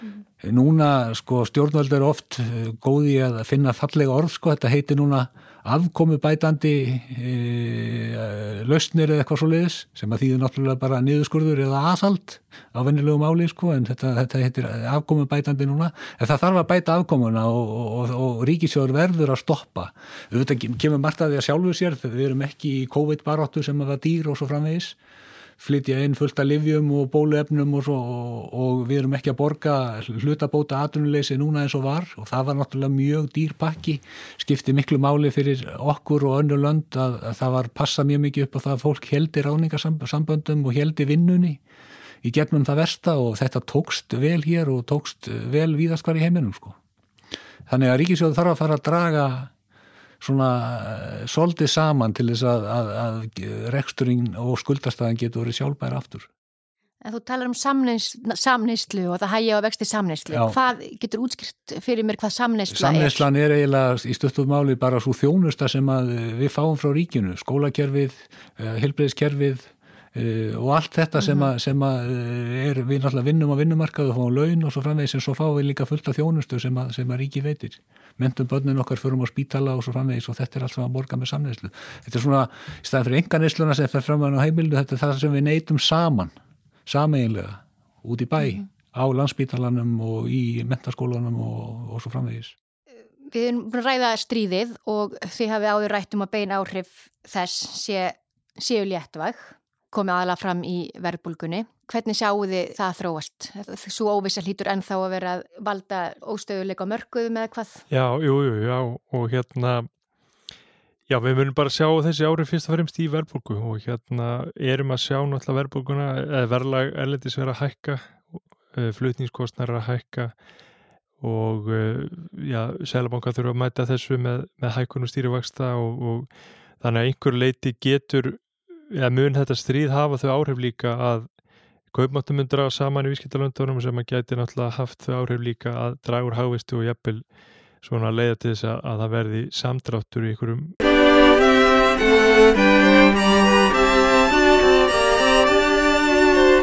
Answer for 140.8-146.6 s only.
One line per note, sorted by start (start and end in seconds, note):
140.80 141.38 B3
140.80 141.37 D4
140.80 141.97 G4
140.80 141.40 D5
141.37 142.53 C4
141.37 141.96 C4
141.37 141.97 E5
141.97 142.54 A3
141.97 142.54 A4
141.97 142.55 F#5
142.54 143.71 G3
142.54 143.13 D4
142.54 142.83 B4
142.54 143.15 G5
142.83 143.12 C5
143.14 144.30 G4
143.14 143.43 D5
143.14 143.73 A#5
143.43 143.72 B4
143.72 144.30 C4
143.72 144.31 E5
143.72 144.87 A5
144.30 144.59 D4
144.30 144.89 F#4
144.30 146.33 D5
144.61 144.90 C4
144.87 145.19 A#3
144.87 146.07 G4
144.87 145.45 A#5
145.19 145.48 C4
145.46 146.62 D4
145.46 146.62 A5
146.07 146.62 F#4
146.33 146.62 C5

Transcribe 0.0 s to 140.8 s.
Núna sko stjórnvöld er oft eh, góði að finna fallega orð sko, þetta heitir núna afkomubætandi e, lausnir eða eitthvað svo leiðis sem að þýðir náttúrulega bara niðurskurður eða asalt á vennilegu máli sko. En þetta, þetta heitir afkomubætandi núna. En það þarf að bæta afkomuna og, og, og, og ríkisjóður verður að stoppa. Þetta kemur margt að því að sjálfu sér við erum ekki í COVID-baróttu sem að var dýr og svo framvegis flytja inn fullt af livjum og bóluefnum og, svo, og, og við erum ekki að borga hlutabóta aðrunuleysi núna eins og var og það var náttúrulega mjög dýr pakki skipti miklu máli fyrir okkur og önnu lönd að, að það var passa mjög mikið upp á það að fólk heldi ráningarsamböndum og heldi vinnunni í gegnum það versta og þetta tókst vel hér og tókst vel víðast hvar í heiminum sko. Þannig að Ríkisjóður þarf að fara að draga svona soldið saman til þess að, að, að reksturinn og skuldastæðan getur verið sjálfbæri aftur. En þú talar um samneyslu og það hægja á vexti samneyslu. Hvað getur útskrift fyrir mér hvað samneysla er? Samneyslan er eiginlega í stöttum máli bara svo þjónusta sem við fáum frá ríkinu, skólakerfið, helbreyðskerfið og allt þetta sem að, sem að er, við náttúrulega vinnum á vinnumarkaðu og fáum laun og svo framvegis en svo fáum við líka fullt af þjónustu sem að, sem að ríki veitir. Mentum börnin okkar förum á spítala og svo framvegis og þetta er allt sem að borga með samneyslu. Þetta er svona, í staðan fyrir enganeysluna sem fer fram á heimilu, þetta er það sem við neytum saman, sameiginlega, út í bæ, á landspítalanum og í mentaskólanum og, og svo framvegis. Við erum búin að ræða stríðið og þið hafið áður rætt um að beina áhrif þess sé, komið aðalega fram í verðbólgunni. Hvernig sjáu þið það þróast? Svo óvisa hlýtur ennþá að vera að valda óstöðuleika mörguðum eða hvað? Já, jú, jú, já, og hérna, já, við munum bara sjá þessi ári fyrst og fremst í verðbólgu og hérna erum að sjá náttúrulega verðbólguna, eða verðlag erlendis vera að hækka, flutningskostnar að hækka og já, Sælabanka þurfa að mæta þessu með, með hækkunum stýrivaksta og, og þannig að einhver leiti getur eða mun þetta stríð hafa þau áhrif líka að kaupmáttum mun draga saman í vískiptalöndunum sem að gæti náttúrulega haft þau áhrif líka að draga úr hávistu og jafnvel svona að leiða til þess að, að það verði samdráttur í einhverjum